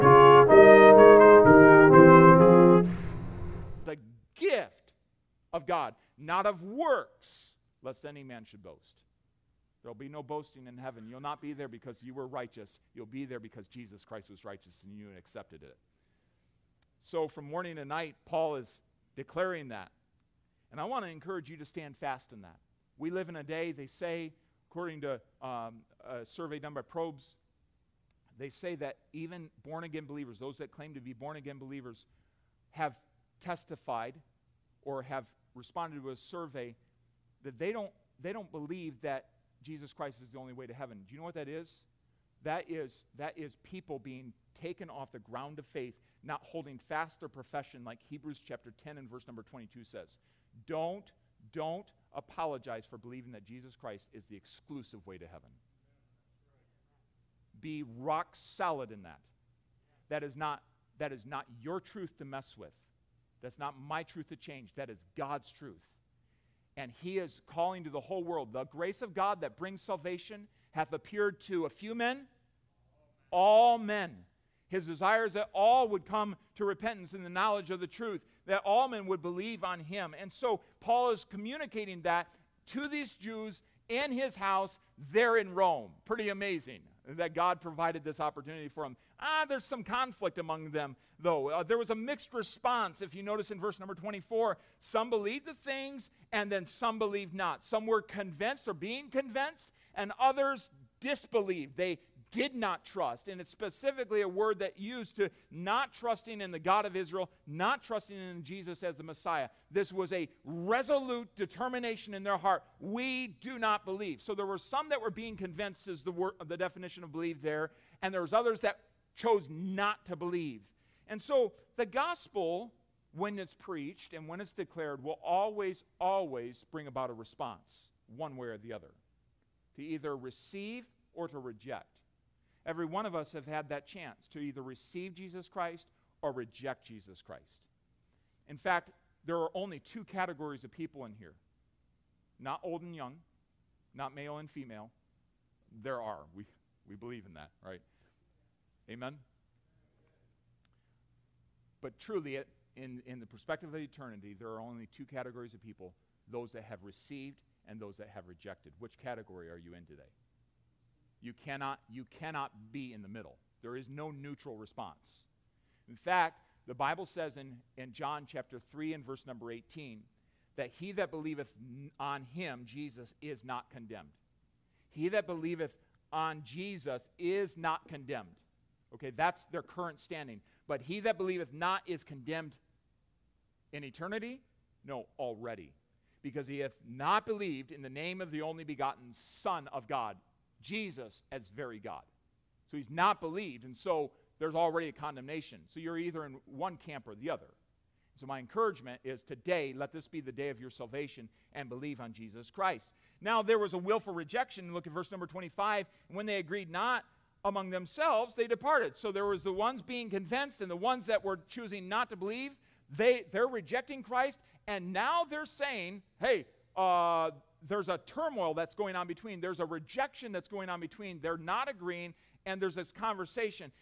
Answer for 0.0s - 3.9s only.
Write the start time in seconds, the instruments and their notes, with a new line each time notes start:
0.00 tuba C#3, trombone F4, horn G#4, trumpet C#5
0.46 tuba G3, trombone D#4, horn A#4, trumpet D#5
0.94 tuba G#3, trumpet C#5
1.19 horn G#4, trumpet C5
1.44 tuba D#3, horn G4, trumpet A#4
1.88 tuba E3, trombone C4, trumpet C5
2.35 tuba F3, horn F4, trumpet G#4